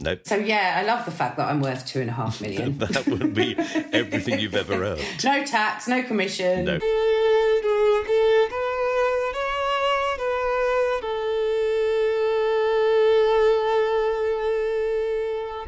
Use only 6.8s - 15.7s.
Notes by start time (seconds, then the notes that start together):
6.80 A4
7.62 G#4
8.07 A4
8.50 B4
9.33 C#5
10.18 B4
11.01 A4